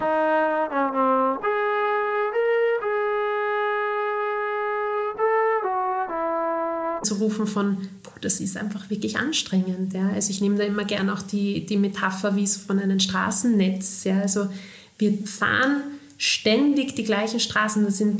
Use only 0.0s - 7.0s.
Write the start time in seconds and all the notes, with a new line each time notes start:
0.00 D#4
0.70 C#4
0.92 C4
1.43 G#4
2.32 A#4
2.81 G#4
5.18 A4
5.63 F#4
6.08 E4